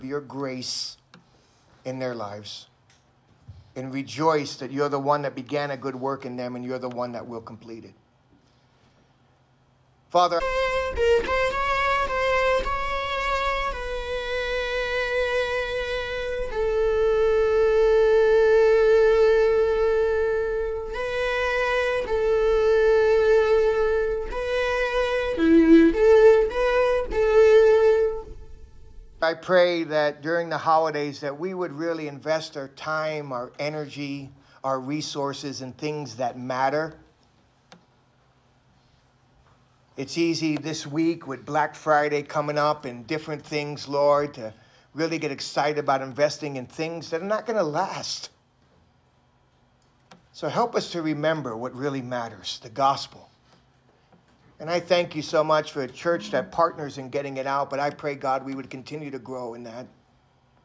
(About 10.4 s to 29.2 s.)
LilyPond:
\new Staff \with { instrumentName = "viola" } { \time 4/4 \tempo 4 = 108 c''4 ais'8 c''8 cis''4 c''4 | cis''2 b'2~ | b'2. a'4~ | a'1~ |
a'2. b'4~ | b'4 a'2.~ | a'4 b'2 e'4 | a'4 b'4 a'2 | }